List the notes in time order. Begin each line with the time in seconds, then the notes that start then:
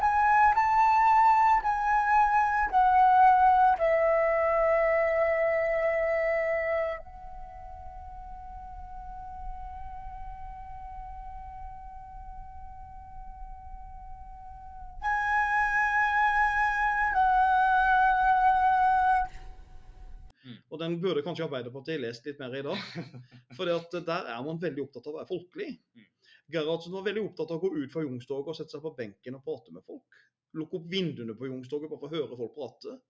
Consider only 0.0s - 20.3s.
0.00 G#5
0.55 A5
1.62 G#5
2.70 F#5
3.78 E5
6.98 F#5
15.01 G#5
17.13 F#5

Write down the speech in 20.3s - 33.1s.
Mm. Og den burde kanskje Arbeiderpartiet lest litt mer i dag. For der er man veldig opptatt av å være folkelig. Mm. Gerhardsen var veldig opptatt av å gå ut fra Youngstorget og sette seg på benken og prate med folk. Lukke opp vinduene på Youngstorget bare for å høre folk prate.